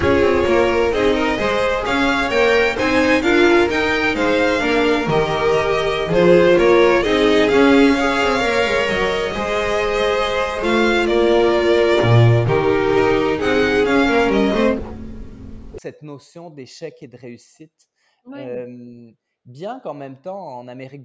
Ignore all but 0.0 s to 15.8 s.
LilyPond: <<
  \new Staff \with { instrumentName = "violin" } { \time 4/4 \tempo 4 = 130 cis''2 dis''2 | f''4 g''4 gis''4 f''4 | g''4 f''2 dis''4~ | dis''4~ dis''16 c''4 cis''4 dis''8.~ |
dis''16 f''2. dis''8.~ | dis''2. f''4 | d''2. ais'4~ | ais'4 fis''4 f''4 dis''4 | }
  \new Staff \with { instrumentName = "violin" } { \time 4/4 gis'4 ais'4 gis'8 ais'8 c''4 | cis''2 c''4 ais'4~ | ais'4 c''4 ais'2~ | ais'4~ ais'16 gis'4 ais'4 gis'8.~ |
gis'4~ gis'16 cis''2~ cis''8.~ | cis''16 c''2.~ c''8. | ais'2. g'4~ | g'4 gis'4. ais'4 c''8 | }
  \new Staff \with { instrumentName = "viola" } { \time 4/4 f'2 dis'4 gis'4~ | gis'4 ais'4 dis'4 f'4 | dis'2 d'4 g'4~ | g'4~ g'16 f'2 dis'8.~ |
dis'16 cis'4 gis'4 ais'4.~ ais'16~ | ais'16 gis'2~ gis'8. f'4~ | f'2. dis'4~ | dis'2 cis'4. c'8 | }
  \new Staff \with { instrumentName = "double bass" } { \time 4/4 cis'8 c'8 ais4 c'4 gis4 | cis'4 ais4 c'4 d'4 | dis'4 gis4 ais4 dis4~ | dis4~ dis16 f4 ais4 c'8.~ |
c'16 cis'4. c'8 ais8 gis8 fis8.~ | fis16 gis2~ gis8. a4 | ais2 ais,4 dis4 | dis'4 c'4 cis'8 ais8 g8 a8 | }
>>